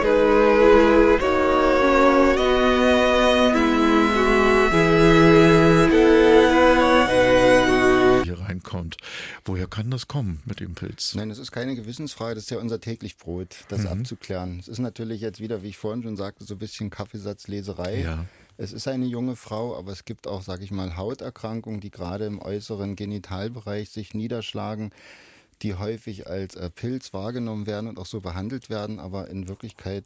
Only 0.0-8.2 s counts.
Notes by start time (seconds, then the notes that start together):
0.00 G#3 D#4 G#4 B4
0.60 E4
1.19 A#3 D#4 F#4 C#5
1.80 C#4
2.37 B3 D#5
3.52 G#3 E4 E5
4.15 F#4
4.71 E3 E4 G#4
5.89 B3 A4 F#5
6.49 B4
6.79 C#5
7.05 B2 D#4 B4
7.66 F#4